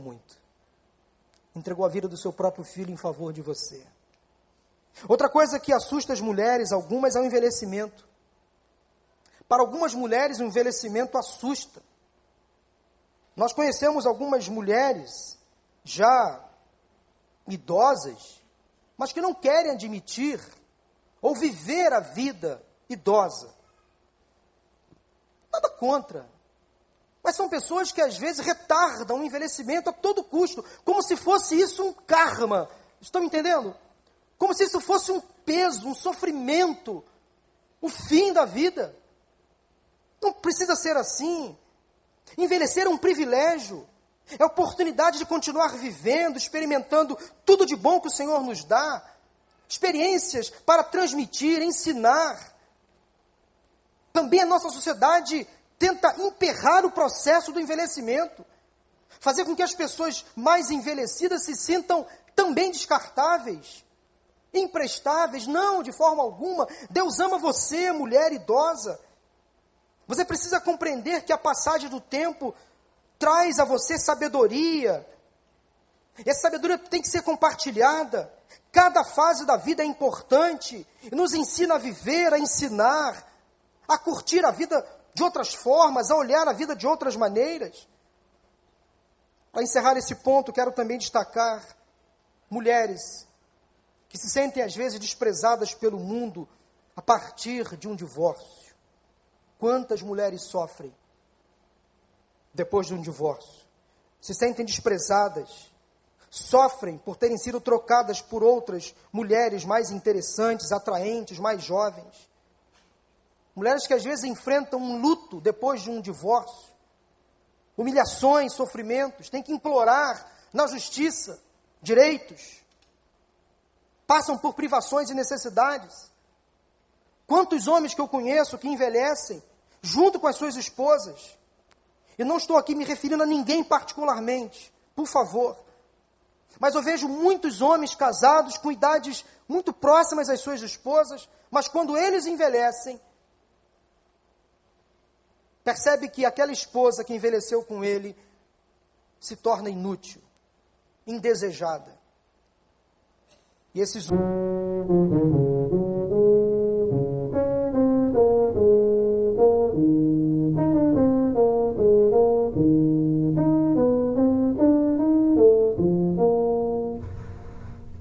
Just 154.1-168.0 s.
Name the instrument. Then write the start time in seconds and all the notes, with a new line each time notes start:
tuba
154.10 F#3
154.88 F3
155.10 D#3
155.31 C#3
155.71 F#3
156.09 G#3
156.90 C#3
157.33 C#4
157.72 C4
158.14 A#3
158.54 G#3
159.37 A#3
159.73 D#3
160.56 D#4
160.74 D4
160.95 C4
161.34 A#3
161.77 G#3
162.11 A#3
162.55 D#3
163.36 D#4
163.75 B3
164.15 C4
164.58 D4
164.98 D#4
165.36 A3
165.78 F3
166.17 A#3